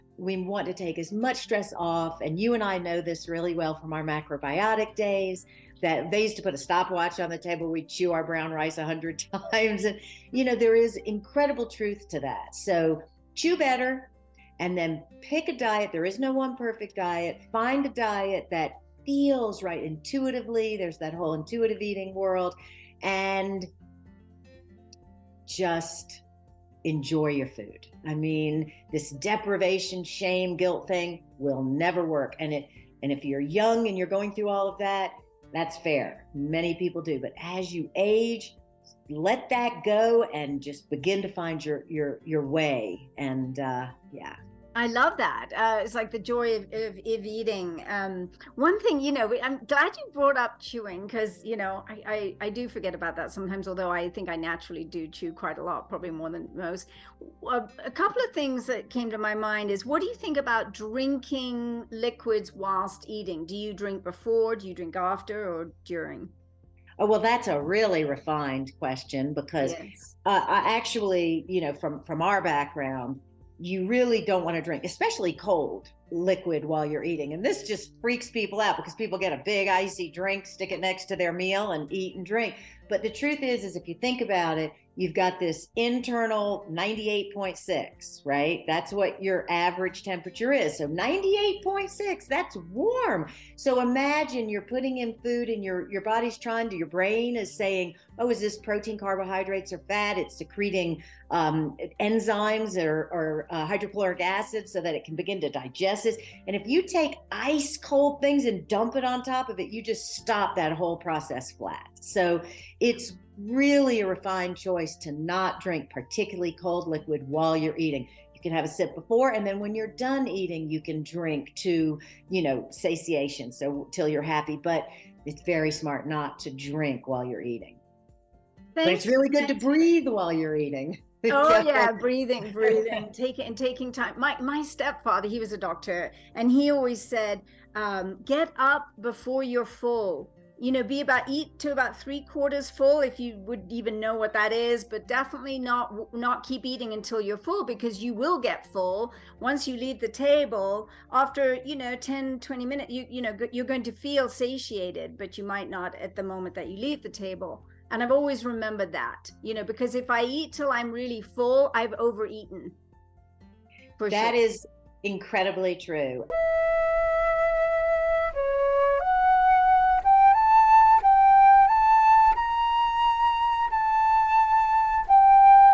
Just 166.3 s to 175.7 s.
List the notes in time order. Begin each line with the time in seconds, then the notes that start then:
166.30 E5
168.33 C#5
168.99 F#5
170.04 G5
170.33 A5
171.02 G5
171.67 A5
172.35 A#5
173.70 A5
175.07 G5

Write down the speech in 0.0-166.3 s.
we want to take as much stress off. And you and I know this really well from our macrobiotic days that they used to put a stopwatch on the table. We'd chew our brown rice a hundred times. And, you know, there is incredible truth to that. So chew better and then pick a diet. There is no one perfect diet. Find a diet that feels right intuitively. There's that whole intuitive eating world. And just enjoy your food. I mean, this deprivation, shame, guilt thing will never work. And it and if you're young and you're going through all of that, that's fair. Many people do. But as you age, let that go and just begin to find your your your way. And uh, yeah, I love that. Uh, it's like the joy of, of, of eating. Um, one thing, you know, I'm glad you brought up chewing because, you know, I, I, I, do forget about that sometimes, although I think I naturally do chew quite a lot, probably more than most. A, a couple of things that came to my mind is what do you think about drinking liquids whilst eating? Do you drink before, do you drink after, or during? Oh, well, that's a really refined question because yes. uh, I actually, you know, from from our background, you really don't want to drink, especially cold liquid while you're eating. And this just freaks people out because people get a big icy drink, stick it next to their meal and eat and drink. But the truth is, is if you think about it, you've got this internal 98.6, right? That's what your average temperature is. So 98.6, that's warm. So imagine you're putting in food and your, your body's trying to, your brain is saying, oh, is this protein, carbohydrates, or fat? It's secreting um, enzymes or, or uh, hydrochloric acid so that it can begin to digest this. and if you take ice cold things and dump it on top of it, you just stop that whole process flat. So it's really a refined choice to not drink particularly cold liquid while you're eating. You can have a sip before, and then when you're done eating, you can drink to, you know, satiation. So till you're happy. But it's very smart not to drink while you're eating. Thanks. But it's really good to breathe while you're eating. oh yeah breathing breathing taking and taking time my my stepfather he was a doctor and he always said um, get up before you're full you know be about eat to about three quarters full if you would even know what that is but definitely not not keep eating until you're full because you will get full once you leave the table after you know 10 20 minutes you you know you're going to feel satiated but you might not at the moment that you leave the table and I've always remembered that, you know, because if I eat till I'm really full, I've overeaten. For that sure. is incredibly true.